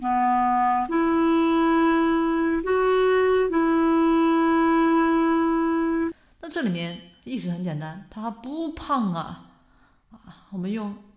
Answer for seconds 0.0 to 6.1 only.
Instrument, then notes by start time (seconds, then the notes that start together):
clarinet
0.00 B3
0.88 E4
2.63 F#4
3.49 E4